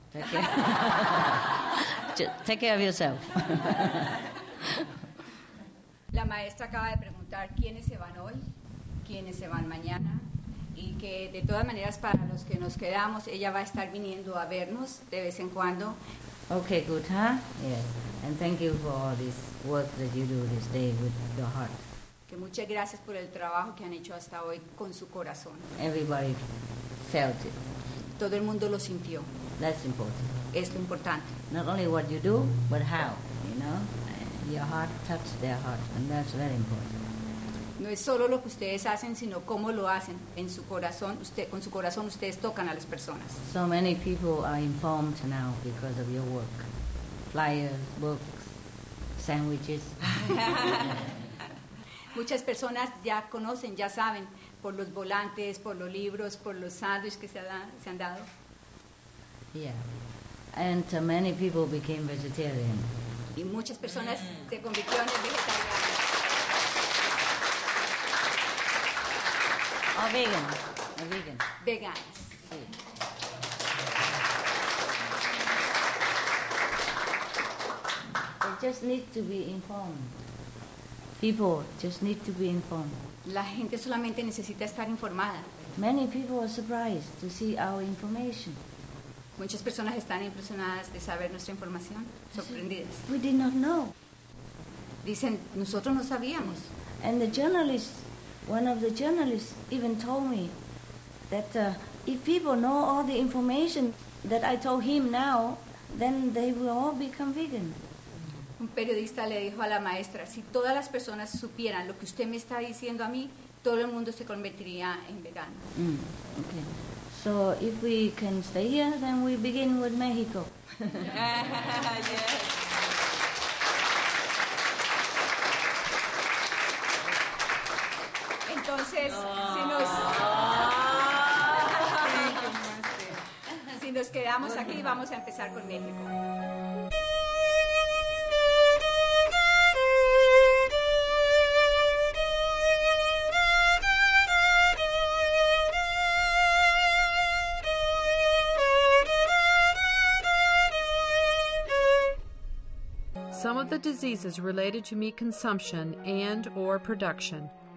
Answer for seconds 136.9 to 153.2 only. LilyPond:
\new Staff \with { instrumentName = "violin" } { \time 4/4 \tempo 4 = 126 dis''2. d''4 | dis''4 f''4 c''2 | d''2. dis''4~ | dis''4. f''4 g''4 f''8~ |
f''8 dis''2 f''4.~ | f''2~ f''8 dis''4.~ | dis''8 cis''4 dis''8 f''4 fis''4 | f''4 dis''2 cis''4 | }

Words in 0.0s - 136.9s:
Take care, just take care of yourself. La maestra acaba de preguntar quiénes se van hoy, quiénes se van mañana y que de todas maneras para los que nos quedamos ella va a estar viniendo a vernos de vez en cuando. okay, good, huh? Yes. And thank you for all this work that you do this day with your heart. Que muchas gracias por el trabajo que han hecho hasta hoy con su corazón. Everybody felt it. Todo el mundo lo sintió. That's important. Es lo importante. Not only what you do, but how, you know? Your heart touched their heart, and that's very important. No es solo lo que ustedes hacen, sino cómo lo hacen. En su corazón, usted, con su corazón ustedes tocan a las personas. So many people are informed now because of your work. Flyers, books, sandwiches. Muchas personas ya conocen, ya saben, por los volantes, por los libros, por los sándwiches que se, ha- se han dado. yeah. And uh, many people became vegetarian. Y muchas personas se convirtieron en vegetarianos. Or vegan. Or vegan. veganas. They just need to be informed. People just need to be informed. La gente solamente necesita estar informada. Many people are surprised to see our information. Muchas personas están impresionadas de saber nuestra información, sorprendidas. We did not know. Dicen, nosotros no sabíamos. And the journalist, one of the journalists even told me that uh, if people know all the information that I told him now, then they will all become vegan. Un periodista le dijo a la maestra, si todas las personas supieran lo que usted me está diciendo a mí, todo el mundo se convertiría en vegano. Mm, okay. So if we can stay here, then we begin with Mexico. Entonces, si nos... si nos quedamos aquí, vamos a empezar con México.